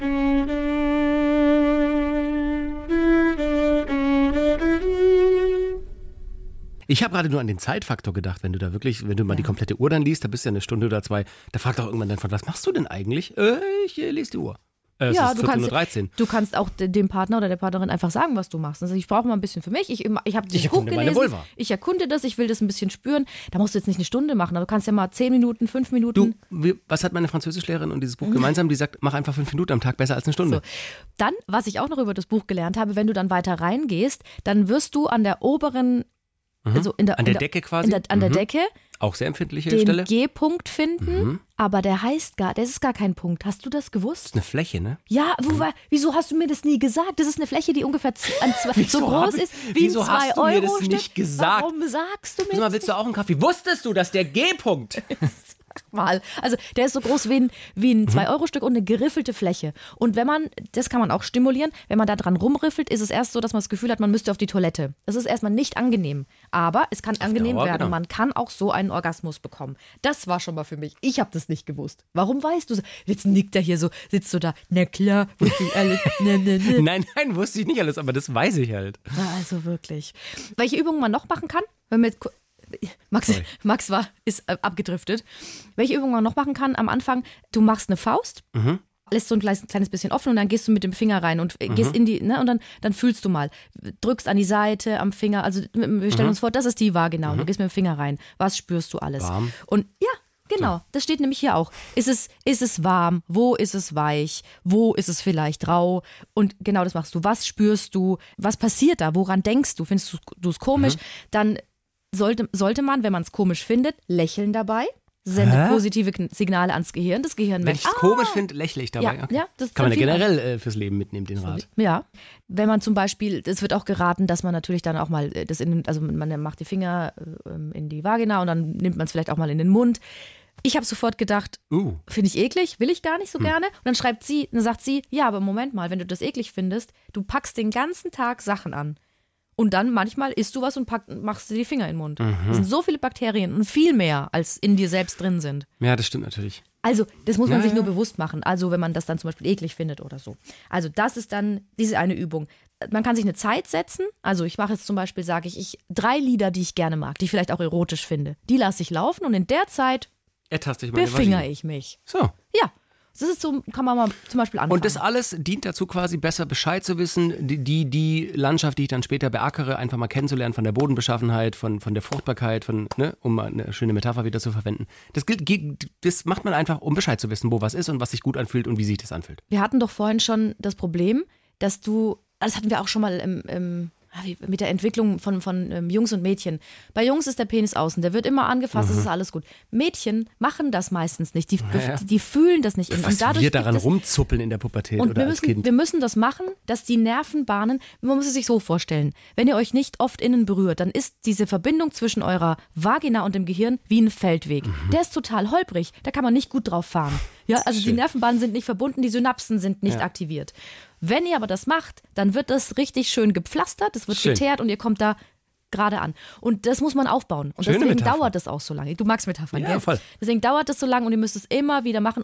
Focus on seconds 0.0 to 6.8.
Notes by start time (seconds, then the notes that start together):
0.00 C#4
0.47 D4
2.88 E4
3.37 D4
3.88 C#4
4.33 D4
4.59 E4
4.80 F#4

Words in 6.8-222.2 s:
Ich habe gerade nur an den Zeitfaktor gedacht, wenn du da wirklich, wenn du mal die komplette Uhr dann liest, da bist du ja eine Stunde oder zwei, da fragt auch irgendwann dein Vater, was machst du denn eigentlich? Äh, ich äh, lese die Uhr. Äh, es ja, ist du kannst, 14.13 Uhr. du kannst auch de- dem Partner oder der Partnerin einfach sagen, was du machst. Also ich brauche mal ein bisschen für mich. Ich, ich habe das Ich Buch gelesen. Ich erkunde das. Ich will das ein bisschen spüren. Da musst du jetzt nicht eine Stunde machen. Aber du kannst ja mal zehn Minuten, fünf Du, Minuten. wie, was hat meine Französischlehrerin und dieses Buch gemeinsam? Die sagt, mach einfach fünf Minuten am Tag besser als eine Stunde. So. Dann, was ich auch noch über das Buch gelernt habe, wenn du dann weiter reingehst, dann wirst du an der oberen also in der, An der Decke quasi? In der, an der Mhm. Decke Auch sehr empfindliche den Stelle. G-Punkt finden, Mhm. aber der heißt gar, das ist gar kein Punkt. Hast du das gewusst? Eine Fläche, ne? Ja, wo, war- wieso hast du mir das nie gesagt? Das ist eine Fläche, die ungefähr zwei, so groß ich- ist wie wieso ein hast du mir das 2-Euro-Stück. nicht gesagt? Warum sagst du mir mal, das willst du auch einen Kaffee? Wusstest du, dass der G-Punkt mal. Also der ist so groß wie ein, wie Mhm. ein 2-Euro-Stück und eine geriffelte Fläche. Und wenn man, das kann man auch stimulieren, wenn man da dran rumriffelt, ist es erst so, dass man das Gefühl hat, man müsste auf die Toilette. Das ist erstmal nicht angenehm. Aber es kann angenehm Dauer, werden. genau. Man kann auch so einen Orgasmus bekommen. Das war schon mal für mich. Ich habe das nicht gewusst. Warum weißt du so? Jetzt nickt er hier so, sitzt du da, na klar, wusste ich alles. Ne, ne, ne. Nein, nein, wusste ich nicht alles, aber das weiß ich halt. Also wirklich. Welche Übungen man noch machen kann, wenn wir Max, Sorry. Max war, ist äh, abgedriftet. Welche Übungen man noch machen kann am Anfang, du machst eine Faust, lässt so ein kleines, kleines bisschen offen und dann gehst du mit dem Finger rein und äh, gehst in die, ne, und dann, dann fühlst du mal. Drückst an die Seite, am Finger, also wir stellen uns vor, das ist die Vagina und du gehst mit dem Finger rein. Was spürst du alles? Warm. Und ja, Genau, das steht nämlich hier auch. Ist es, ist es warm? Wo ist es weich? Wo ist es vielleicht rau? Und genau das machst du. Was spürst du? Was passiert da? Woran denkst du? Findest du du es komisch? Dann sollte, sollte man, wenn man es komisch findet, lächeln dabei. Sendet Hä? positive Signale ans Gehirn. Das Gehirn Wenn merkt, ich es ah, komisch finde, lächle ich dabei. Ja, Okay. ja, das Kann man ja generell äh, fürs Leben mitnehmen, den Rat. ja, wenn man zum Beispiel, es wird auch geraten, dass man natürlich dann auch mal äh, das in, den- also man macht die Finger äh, in die Vagina und dann nimmt man es vielleicht auch mal in den Mund. Ich habe sofort gedacht, Uh. finde ich eklig, will ich gar Hm. nicht so gerne. Und dann schreibt sie, dann sagt sie, ja, aber Moment mal, wenn du das eklig findest, du packst den ganzen Tag Sachen an. Und dann manchmal isst du was und pack, machst dir die Finger in den Mund. Mhm. Es sind so viele Bakterien und viel mehr, als in dir selbst drin sind. Ja, das stimmt natürlich. Also, das muss man Ja, sich ja. nur bewusst machen. Also, wenn man das dann zum Beispiel eklig findet oder so. Also, das ist dann diese eine Übung. Man kann sich eine Zeit setzen. Also, ich mache jetzt zum Beispiel, sage ich, ich, drei Lieder, die ich gerne mag, die ich vielleicht auch erotisch finde. Die lasse ich laufen und in der Zeit Ertaste ich meine befinger ich mich. So. Ja, das ist so, kann man mal zum Beispiel anfangen. Und das alles dient dazu quasi besser Bescheid zu wissen, die, die, die Landschaft, die ich dann später beackere, einfach mal kennenzulernen von der Bodenbeschaffenheit, von, von der Fruchtbarkeit, von, ne, um mal eine schöne Metapher wieder zu verwenden. Das, gilt, das macht man einfach, um Bescheid zu wissen, wo was ist und was sich gut anfühlt und wie sich das anfühlt. Wir hatten doch vorhin schon das Problem, dass du, das hatten wir auch schon mal im, im, mit der Entwicklung von, von ähm, Jungs und Mädchen. Bei Jungs ist der Penis außen, der wird immer angefasst, das ist alles gut. Mädchen machen das meistens nicht, die, ja. die, die fühlen das nicht. Was und dadurch wir daran es, rumzuppeln in der Pubertät und oder wir als müssen, Kind. wir müssen das machen, dass die Nervenbahnen, man muss es sich so vorstellen, wenn ihr euch nicht oft innen berührt, dann ist diese Verbindung zwischen eurer Vagina und dem Gehirn wie ein Feldweg. Mhm. Der ist total holprig, da kann man nicht gut drauf fahren. Ja, also die Schön. Nervenbahnen sind nicht verbunden, die Synapsen sind nicht Ja. aktiviert. Wenn ihr aber das macht, dann wird das richtig schön gepflastert, es wird Schön. geteert und ihr kommt da gerade an. Und das muss man aufbauen. Und Schöne deswegen Metapher. dauert das auch so lange. Du magst Metaphern, Ja, gell? voll. Deswegen dauert das so lange und ihr müsst es immer wieder machen.